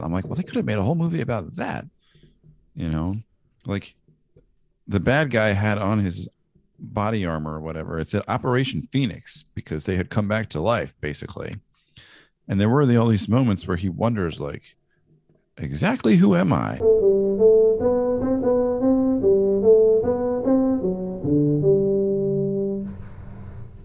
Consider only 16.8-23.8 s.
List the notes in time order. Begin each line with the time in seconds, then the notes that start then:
16.80 A3
17.00 G3
17.38 A3
17.80 B3
18.20 C4
18.42 B3
18.80 C4
19.21 G3
19.62 A3
20.02 B3
20.44 C4
20.81 F#3
21.23 D3
21.61 G3